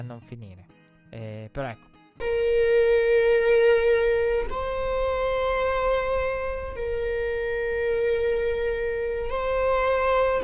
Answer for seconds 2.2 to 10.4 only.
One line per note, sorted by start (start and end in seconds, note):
2.20 4.46 A#4
4.49 6.75 C5
6.76 9.30 A#4
9.30 10.43 C5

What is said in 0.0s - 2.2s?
a non finire. Eh, però ecco,